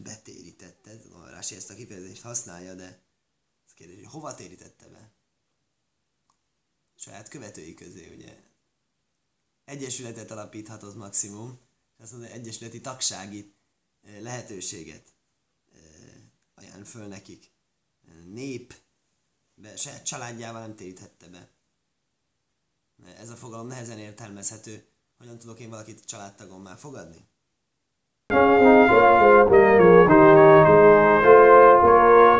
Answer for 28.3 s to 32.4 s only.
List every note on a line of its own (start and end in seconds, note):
28.30 28.60 C#4
28.30 28.59 C#4
28.30 28.89 G#4
28.30 29.47 F5
28.59 28.88 C4
28.59 28.88 D#4
28.88 29.18 A#3
28.88 29.46 F4
28.88 29.18 C#5
29.18 29.47 G#3
29.18 29.50 C5
29.47 29.78 G3
29.47 30.06 A#3
29.47 29.79 A#4
29.47 29.79 D#5
29.78 30.06 F3
29.78 30.08 G#4
29.78 30.08 C#5
30.06 30.64 D#3
30.06 31.22 D#4
30.06 30.65 G4
30.06 30.35 C5
30.35 30.64 C#5
30.64 31.23 G#3
30.64 31.23 G#4
30.64 31.80 C5
31.22 31.81 A3
31.22 32.39 F4
31.22 31.81 C5
31.82 32.40 A#3
31.82 32.40 A#4
31.82 32.40 C#5